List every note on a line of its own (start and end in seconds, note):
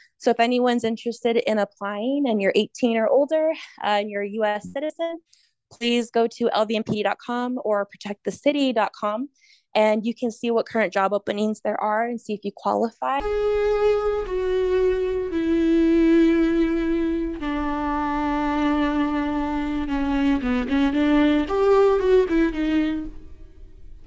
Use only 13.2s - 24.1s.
13.20 14.25 G#4
14.26 15.31 F#4
15.31 17.39 E4
17.39 19.88 D4
19.88 20.40 C#4
20.41 20.67 B3
20.68 20.92 C#4
20.92 21.45 D4
21.48 21.99 G4
21.99 22.26 F#4
22.28 22.52 E4
22.52 23.05 D#4